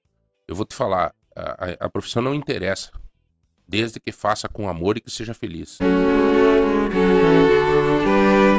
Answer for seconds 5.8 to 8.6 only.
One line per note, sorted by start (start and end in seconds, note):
5.80 6.03 F#3
5.80 6.92 A3
5.80 6.90 C#4
5.80 6.93 F#4
6.10 6.35 G#3
6.35 6.63 A3
6.63 6.91 G#3
6.90 7.20 F#3
6.90 7.49 C#4
6.90 8.02 F#4
6.90 8.05 A4
7.21 7.47 E3
7.47 8.03 D3
7.47 8.58 D4
8.03 8.58 G3
8.03 8.58 G4
8.03 8.58 B4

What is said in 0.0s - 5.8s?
eu vou te falar, a, a- a profissão não interessa, desde que faça com amor e que seja feliz.